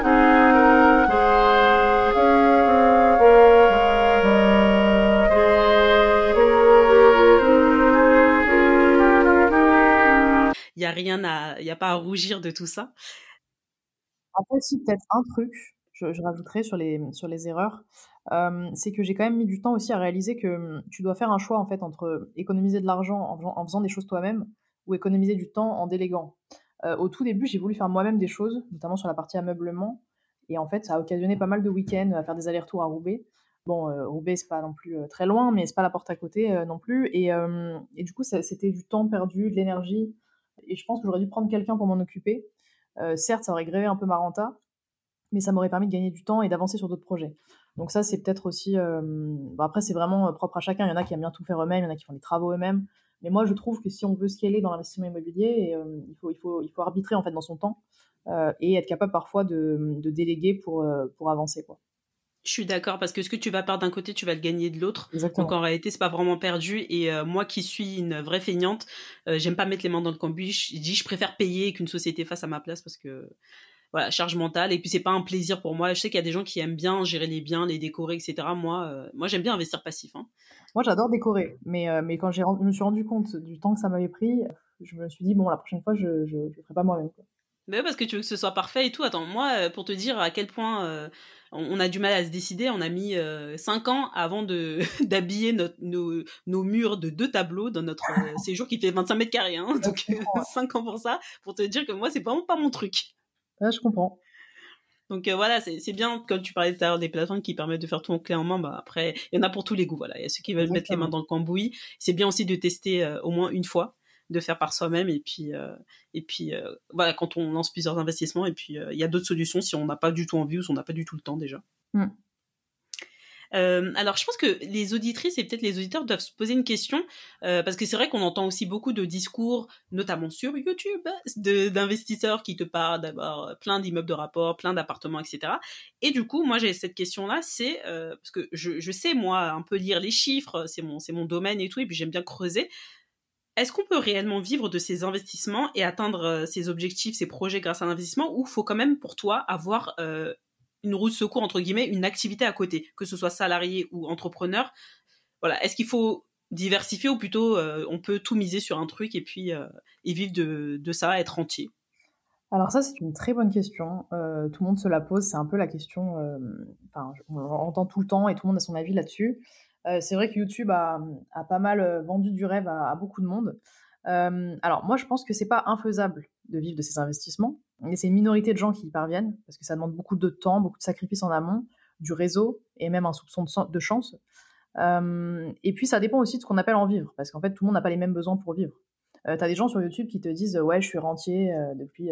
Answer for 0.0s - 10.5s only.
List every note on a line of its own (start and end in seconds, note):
0.00 1.07 C4
0.00 1.05 D#4
0.00 0.54 G#4
0.00 2.12 F#5
0.54 1.06 A#4
1.07 2.12 G#3
1.07 3.18 G#4
1.07 2.14 C5
2.12 2.65 C#4
2.12 5.29 C#5
2.12 4.23 F5
2.65 3.18 C4
3.18 3.69 A#3
3.18 5.30 A#4
3.69 4.21 G#3
4.21 5.27 G3
4.21 6.34 D#5
5.29 6.34 G#3
5.29 6.87 G#4
5.29 6.34 C5
6.34 7.39 A#3
6.34 7.93 A#4
6.34 7.38 C#5
6.87 7.13 G4
7.14 7.40 F4
7.38 8.44 C4
7.38 8.46 D#4
7.38 8.43 C5
7.93 8.98 G#4
8.44 9.50 C#4
8.44 9.48 F4
8.44 10.53 A#4
8.98 9.24 G4
9.24 9.50 F4
9.48 10.00 D#4
9.48 10.53 D#4
9.48 10.53 G4
10.03 10.53 C#4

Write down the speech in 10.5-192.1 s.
y a rien à pas à rougir de tout ça. Après, si peut-être un truc, je, rajouterais sur les erreurs, c'est que j'ai quand même mis du temps aussi à réaliser que hum, tu dois faire un choix en fait entre économiser de l'argent en, en, faisant des choses toi-même ou économiser du temps en déléguant. Euh, au tout début, j'ai voulu faire moi-même des choses, notamment sur la partie ameublement. Et en fait, ça a occasionné pas mal de week-ends à faire des allers-retours à Roubaix. Bon, euh, Roubaix, c'est pas non plus euh, très loin, mais c'est pas la porte à côté non plus. Et, et, du coup, c'était du temps perdu, de l'énergie. Et je pense que j'aurais dû prendre quelqu'un pour m'en occuper. certes, ça aurait grévé un peu ma renta, mais ça m'aurait permis de gagner du temps et d'avancer sur d'autres projets. Donc ça, c'est peut-être aussi... Bon, après, c'est vraiment propre à chacun. Il y en a qui aiment bien tout faire eux-mêmes, il y en a qui font les travaux eux-mêmes. Mais moi, je trouve que si on veut scaler dans l'investissement immobilier, euh, il, faut, il, faut, il faut arbitrer en fait dans son temps euh, et être capable parfois de, de déléguer pour, euh, pour avancer. Quoi. Je suis d'accord parce que ce que tu vas perdre d'un côté, tu vas le gagner de l'autre. Donc en réalité, c'est pas vraiment perdu. Et moi qui suis une vraie feignante, j'aime pas mettre les mains dans le cambouis. Je dis, je préfère payer qu'une société fasse à ma place parce que voilà charge mentale et puis c'est pas un plaisir pour moi je sais qu'il y a des gens qui aiment bien gérer les biens les décorer etc moi euh, moi j'aime bien investir passif hein. moi j'adore décorer mais euh, mais quand j'ai je me suis rendu compte du temps que ça m'avait pris je me suis dit bon la prochaine fois je je, je ferai pas moi-même mais parce que tu veux que ce soit parfait et tout. Attends, moi, euh, pour te dire à quel point on a du mal à se décider, on a mis euh, 5 ans avant de d'habiller nos, nos murs de deux tableaux dans notre séjour qui fait 25 mètres carrés. Hein, donc 5 ans pour ça, pour te dire que moi, c'est vraiment pas mon truc. Ah, je comprends. Donc euh, voilà, c'est bien, comme tu parlais tout à l'heure des plateformes qui permettent de faire tout en clé en main, bah après, il y en a pour tous les goûts, voilà. Il y a ceux qui veulent mettre les mains dans le cambouis. C'est bien aussi de tester euh, au moins une fois, de faire par soi-même, et puis, euh, et puis voilà, quand on lance plusieurs investissements, et puis il y a d'autres solutions si on n'a pas du tout envie ou si on n'a pas du tout le temps déjà. Mm. Euh, alors, je pense que les auditrices et peut-être les auditeurs doivent se poser une question euh, parce que c'est vrai qu'on entend aussi beaucoup de discours, notamment sur YouTube, d'investisseurs qui te parlent d'avoir plein d'immeubles de rapport, plein d'appartements, etc. Et du coup, moi, j'ai cette question-là, c'est euh, parce que je, je, sais moi un peu lire les chiffres, c'est mon c'est mon domaine et tout, et puis j'aime bien creuser. Est-ce qu'on peut réellement vivre de ces investissements et atteindre ses objectifs, ses projets grâce à l'investissement, ou faut quand même pour toi avoir euh, une roue de secours entre guillemets, une activité à côté, que ce soit salarié ou entrepreneur? Voilà, est-ce qu'il faut diversifier ou plutôt on peut tout miser sur un truc et puis et vivre de, de ça, être entier? Alors ça, c'est une très bonne question. Euh, tout le monde se la pose. C'est un peu la question. Euh, enfin, on entend tout le temps et tout le monde a son avis là-dessus. Euh, c'est vrai que YouTube a, a, pas mal vendu du rêve à, beaucoup de monde. alors moi, je pense que c'est pas infaisable de vivre de ces investissements. Et c'est une minorité de gens qui y parviennent parce que ça demande beaucoup de temps, beaucoup de sacrifices en amont, du réseau et même un soupçon de, chance. et puis ça dépend aussi de ce qu'on appelle en vivre parce qu'en fait, tout le monde n'a pas les mêmes besoins pour vivre. Euh, t'as des gens sur YouTube qui te disent ouais, je suis rentier euh, depuis